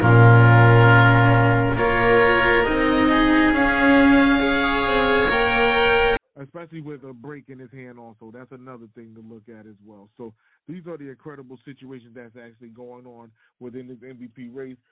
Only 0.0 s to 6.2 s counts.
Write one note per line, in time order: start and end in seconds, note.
0.00 1.76 A#2
0.00 1.76 C#4
0.00 1.75 F4
0.00 1.76 A#4
1.75 2.64 A#3
1.75 2.65 F4
1.75 3.07 A#4
1.75 2.64 C#5
2.64 3.53 C4
2.64 3.53 D#4
2.64 3.52 D#5
3.09 4.40 G#4
3.53 4.85 C#4
3.53 4.39 C#4
3.53 5.31 F5
4.39 5.27 G#4
4.39 6.16 C#5
4.85 5.28 C4
5.28 6.17 A#3
5.28 6.17 A#4
5.28 6.17 G5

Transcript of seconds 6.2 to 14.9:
especially with a break in his hand. Also, that's another thing to look at as well. So these are the incredible situations that's actually going on within this MVP race.